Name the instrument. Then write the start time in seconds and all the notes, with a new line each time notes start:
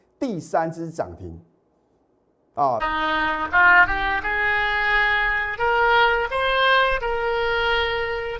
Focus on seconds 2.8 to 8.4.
oboe
2.80 D#4
3.52 F4
3.87 G4
4.22 G#4
5.58 A#4
6.30 C5
7.01 A#4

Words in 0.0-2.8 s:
第三只涨停啊！